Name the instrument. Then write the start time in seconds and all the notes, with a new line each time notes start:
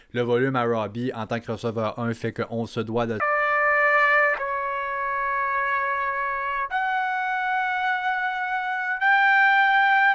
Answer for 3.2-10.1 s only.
trumpet
3.20 D5
4.38 C#5
6.70 F#5
9.00 G5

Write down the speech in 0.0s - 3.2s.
Le volume à Robbie en tant que receveur 1 fait qu'on se doit de le